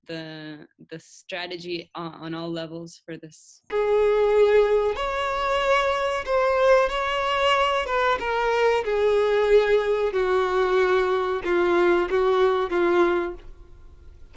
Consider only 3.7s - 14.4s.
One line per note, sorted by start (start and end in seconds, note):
3.70 4.95 G#4
4.95 6.24 C#5
6.25 6.89 C5
6.89 7.86 C#5
7.86 8.18 B4
8.19 8.84 A#4
8.84 10.13 G#4
10.13 11.42 F#4
11.44 12.08 F4
12.10 12.70 F#4
12.70 13.34 F4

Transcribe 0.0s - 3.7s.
the the strategy on, on all levels for this